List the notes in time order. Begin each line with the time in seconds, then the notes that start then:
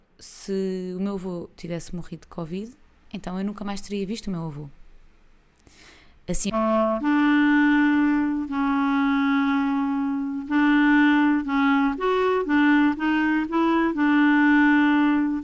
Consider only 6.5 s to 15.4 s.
6.51 A3
7.00 D4
8.48 C#4
10.48 D4
11.45 C#4
11.97 F#4
12.45 D4
12.96 D#4
13.48 E4
13.94 D4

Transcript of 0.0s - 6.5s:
se o meu avô tivesse morrido de Covid, então eu nunca mais teria visto o meu avô. Assim